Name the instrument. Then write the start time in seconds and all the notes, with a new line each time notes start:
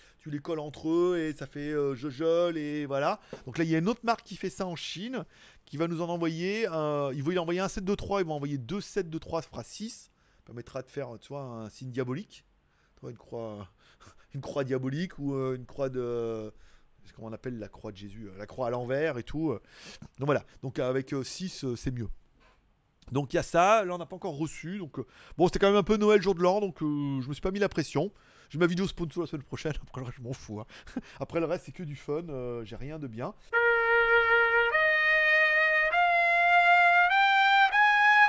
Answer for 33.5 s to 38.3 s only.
trumpet
33.52 A#4
34.71 D#5
35.91 F5
37.09 G5
37.71 G#5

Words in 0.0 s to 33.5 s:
tu les colles entre eux et ça fait euh, jojol et voilà. Donc là il y a une autre marque qui fait ça en Chine qui va nous en envoyer. euh, ils vont y envoyer un set de 3, ils vont envoyer deux sets de 3, ça fera 6. Permettra de faire, tu vois, un signe diabolique. Tu une croix, diabolique ou euh, une croix de. Comment on appelle la croix de Jésus euh, La croix à l'envers et tout. euh. Donc voilà. Donc avec 6, c'est mieux. Donc il y a ça. Là, on n'a pas encore reçu. Donc bon, c'était quand même un peu Noël, jour de l'an. Donc euh, je me suis pas mis la pression. J'ai ma vidéo sponsor la semaine prochaine. Après le je m'en fous. hein. Après le reste, c'est que du fun. euh, J'ai rien de bien.